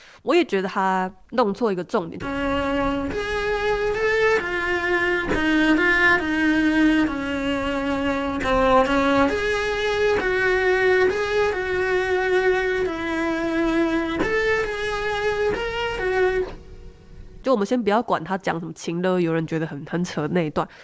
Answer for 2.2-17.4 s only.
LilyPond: \new Staff \with { instrumentName = "cello" } { \time 4/4 \tempo 4 = 135 cis'2 gis'2 | a'4 f'2 dis'4 | f'4 dis'2 cis'4~ | cis'2 c'4 cis'4 |
gis'2 fis'2 | gis'4 fis'2. | e'2. a'4 | gis'2 ais'4 fis'4 | }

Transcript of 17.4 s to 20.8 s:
就我们先不要管他讲什么情勒，有人觉得很很扯那一段，